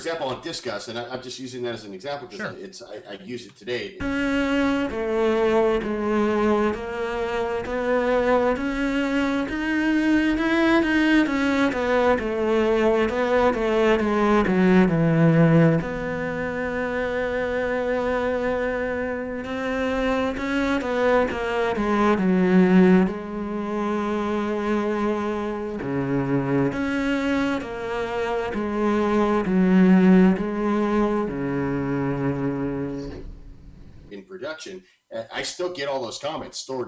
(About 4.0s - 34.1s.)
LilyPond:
\new Staff \with { instrumentName = "cello" } { \time 4/4 \tempo 4 = 66 cis'4 a4 gis4 ais4 | b4 cis'4 dis'4 e'8 dis'8 | cis'8 b8 a4 b8 a8 gis8 fis8 | e4 b2.~ |
b4 c'4 cis'8 b8 ais8 gis8 | fis4 gis2. | cis4 cis'4 ais4 gis4 | fis4 gis4 cis2 | }